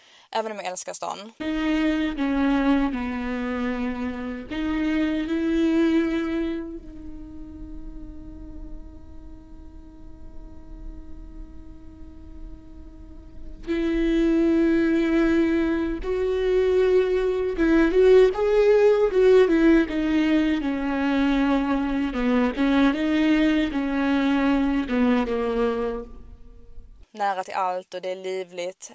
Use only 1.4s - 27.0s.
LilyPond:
\new Staff \with { instrumentName = "viola" } { \time 4/4 \tempo 4 = 78 dis'4 cis'4 b2 | dis'4 e'2 dis'4~ | dis'1~ | dis'1 |
e'2. fis'4~ | fis'4 e'8 fis'8 gis'4 fis'8 e'8 | dis'4 cis'2 b8 cis'8 | dis'4 cis'4. b8 ais4 | }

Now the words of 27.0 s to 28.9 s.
Nära till allt och det är livligt.